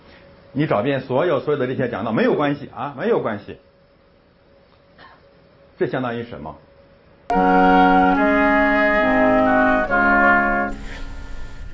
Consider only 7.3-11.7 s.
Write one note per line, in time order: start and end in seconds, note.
7.30 8.17 F#3
7.30 8.98 C#4
7.30 8.15 A#4
7.30 8.15 F#5
8.15 9.01 G#3
8.15 9.42 G#4
8.15 9.86 D#5
8.98 9.85 G#2
8.98 9.82 C4
9.45 9.87 F#4
9.84 10.73 C#3
9.84 10.69 G#3
9.84 10.74 F4
9.84 10.71 C#5